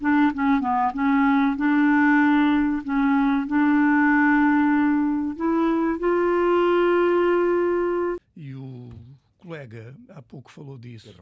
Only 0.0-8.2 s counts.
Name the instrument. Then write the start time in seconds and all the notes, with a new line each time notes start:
clarinet
0.00 D4
0.33 C#4
0.60 B3
0.93 C#4
1.56 D4
2.83 C#4
3.47 D4
5.36 E4
5.99 F4